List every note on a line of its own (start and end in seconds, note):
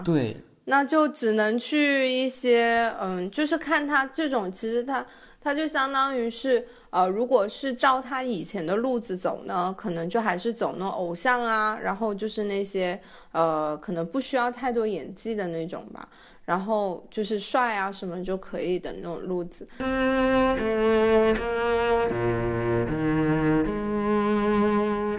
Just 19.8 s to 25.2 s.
19.80 20.57 C4
20.58 21.35 A3
21.37 22.10 A#3
22.10 22.87 A#2
22.88 23.65 D#3
23.65 25.18 G#3